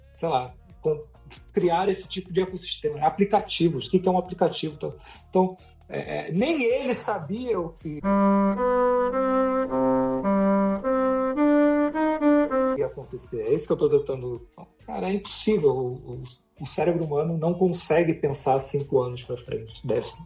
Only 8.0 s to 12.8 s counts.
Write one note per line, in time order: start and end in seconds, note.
8.03 8.55 G3
8.55 9.11 B3
9.11 9.67 C4
9.68 10.22 C3
10.22 10.78 G3
10.83 11.35 C4
11.35 11.91 D4
11.93 12.20 D#4
12.20 12.48 D4
12.49 12.76 C4